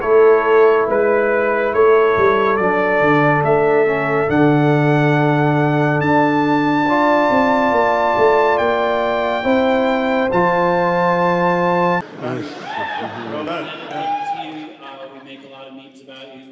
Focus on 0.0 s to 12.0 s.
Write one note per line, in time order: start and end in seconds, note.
0.00 0.87 A3
0.00 2.58 E4
0.00 0.87 A4
0.00 0.86 C#5
0.87 1.73 G#3
0.87 1.73 B4
0.87 1.74 B4
1.73 2.16 A3
1.73 6.87 A4
1.73 2.56 C#5
2.16 2.59 G3
2.56 3.00 F#3
2.56 3.85 D4
2.56 3.42 D5
3.00 3.42 D3
3.42 4.28 A3
3.42 4.29 E5
3.85 4.27 C#4
4.27 6.00 D3
4.27 6.84 D4
4.27 6.00 F#5
6.00 7.29 D4
6.00 8.57 A5
6.87 9.43 F4
6.87 9.44 D5
7.30 7.71 C4
7.71 8.14 A#3
8.17 8.59 A3
8.57 9.44 A#3
8.57 10.29 G5
9.43 10.30 C4
9.43 10.28 E4
9.43 12.01 C5
10.31 12.01 F3
10.31 12.01 F4
10.31 12.01 A5